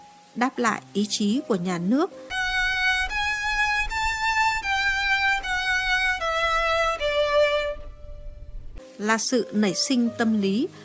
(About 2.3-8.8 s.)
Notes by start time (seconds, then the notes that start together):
2.30 F#5
3.09 G#5
3.90 A5
4.62 G5
5.43 F#5
6.20 E5
6.99 D5